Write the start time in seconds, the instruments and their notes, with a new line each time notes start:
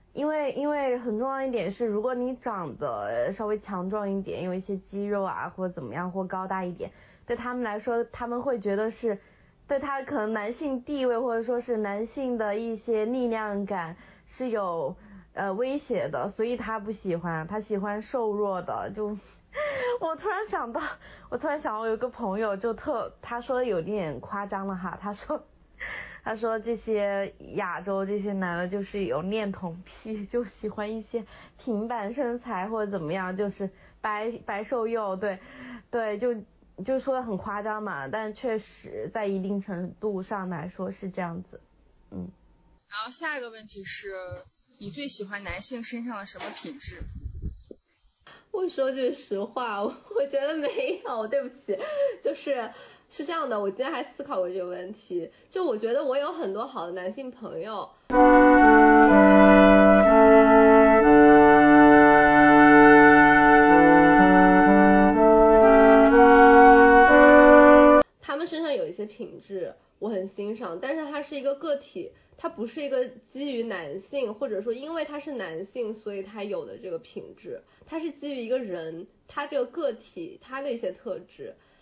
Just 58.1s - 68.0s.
58.10 bassoon B3, clarinet D4, oboe F#4, flute F#5
58.60 bassoon A3
59.06 bassoon G3, oboe B4, flute E5
60.03 bassoon A3, clarinet C#4, oboe A4
60.99 bassoon D3, clarinet D4, flute F#5
63.67 bassoon E3
64.16 bassoon F#3
64.65 bassoon G3
65.12 bassoon A3, flute E5
65.60 clarinet C#4, oboe G4
66.10 bassoon A#3, oboe F#4, flute F#5
67.06 bassoon B3, clarinet D4, flute D5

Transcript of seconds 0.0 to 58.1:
因为因为很重要一点是，如果你长得稍微强壮一点，有一些肌肉啊或者怎么样或高大一点，对他们来说他们会觉得是对他可能男性地位或者说是男性的一些力量感是有呃威胁的，所以他不喜欢，他喜欢瘦弱的。就我突然想到，我突然想到我有个朋友就特他说的有点夸张了哈，他说。他说这些亚洲这些男的，就是有恋童癖，就喜欢一些平板身材或者怎么样，就是白白瘦幼，对，对，就就说的很夸张嘛，但确实在一定程度上来说是这样子，嗯。然后下一个问题是，你最喜欢男性身上的什么品质？我说句实话，我觉得没有，对不起，就是是这样的，我今天还思考过这个问题，就我觉得我有很多好的男性朋友，